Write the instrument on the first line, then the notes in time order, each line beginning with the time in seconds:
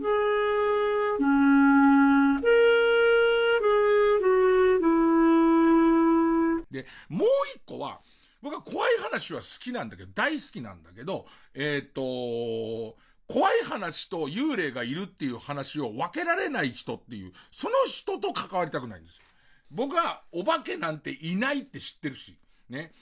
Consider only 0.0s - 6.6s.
clarinet
0.00 G#4
1.19 C#4
2.42 A#4
3.60 G#4
4.19 F#4
4.79 E4